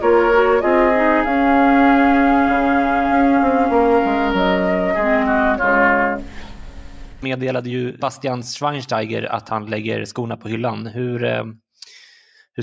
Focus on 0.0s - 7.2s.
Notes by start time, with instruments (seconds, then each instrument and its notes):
0.00 bassoon A#3, clarinet F4, oboe A#4, flute C#5
0.32 clarinet F#4
0.60 bassoon C4, clarinet F4, oboe G#4, flute D#5
0.95 clarinet D#4
1.23 bassoon C#4, clarinet C#4, flute F5
2.48 bassoon C#3
3.09 bassoon C#4
3.41 bassoon C4
3.69 bassoon A#3, oboe A#4
4.05 bassoon G#3
4.33 bassoon F#3, flute D#5
4.94 bassoon G#3, clarinet C4, oboe G#4
5.26 oboe F#4
5.55 bassoon C#3, clarinet G#3, oboe F4, flute C#5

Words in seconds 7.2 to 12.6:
meddelade ju Bastian Schweinsteiger att han lägger skorna på hyllan. Hur, ehm, hur